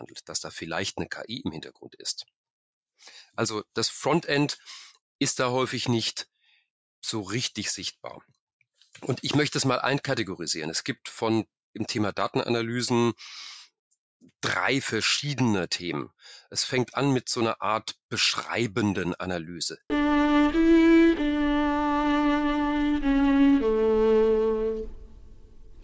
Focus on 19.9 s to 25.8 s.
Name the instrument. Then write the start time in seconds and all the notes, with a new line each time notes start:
viola
19.90 D4
20.53 E4
21.17 D4
23.02 C#4
23.60 A3